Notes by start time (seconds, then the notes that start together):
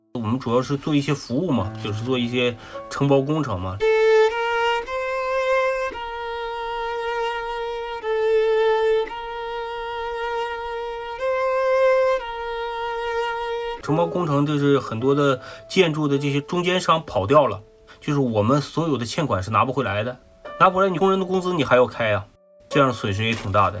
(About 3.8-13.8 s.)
3.80 A4
4.30 A#4
4.86 C5
5.92 A#4
8.01 A4
9.08 A#4
11.19 C5
12.19 A#4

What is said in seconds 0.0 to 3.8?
我们主要是做一些服务嘛，就是做一些承包工程嘛。